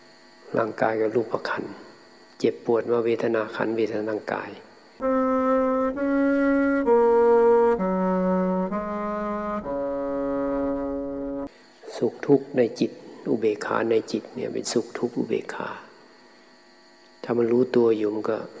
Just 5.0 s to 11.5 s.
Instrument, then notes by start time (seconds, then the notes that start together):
bassoon
5.00 C4
5.94 C#4
6.85 A#3
7.77 F#3
8.70 G#3
9.62 C#3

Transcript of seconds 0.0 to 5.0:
ร่างกายก็รูปประคันเจ็บปวดมาเวทนาขันเวทนาทางกาย